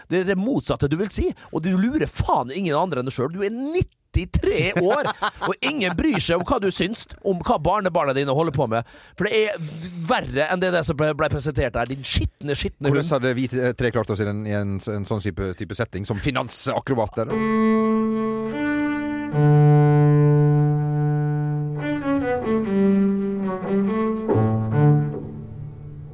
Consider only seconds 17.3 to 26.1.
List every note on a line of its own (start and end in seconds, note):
17.30 18.52 A3
18.52 19.32 D4
19.32 21.80 D3
21.81 22.01 D4
22.01 22.21 C#4
22.21 22.42 B3
22.44 22.65 A3
22.65 23.43 G3
23.43 23.64 F#3
23.67 23.87 G3
23.87 24.29 A3
24.32 24.72 A2
24.72 25.14 D3